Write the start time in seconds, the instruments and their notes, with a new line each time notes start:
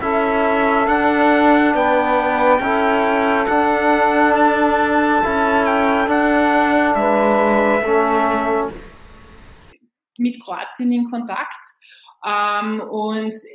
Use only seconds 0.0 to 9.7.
0.00 cello C#4, trombone E4, saxophone A4, trumpet E5
0.86 trombone D4, cello D4, trumpet F#5
1.74 cello B3, saxophone B4, trumpet G5
2.59 cello C#4, trombone E4, saxophone A4
3.46 trombone D4, cello D4, trumpet F#5
4.35 trumpet A5
5.23 cello C#4, trombone E4
5.65 trumpet G5
6.07 trombone D4, cello D4, trumpet F#5
6.94 cello G#3, saxophone B4, trumpet E5
7.81 cello A3, trombone C#4, saxophone A4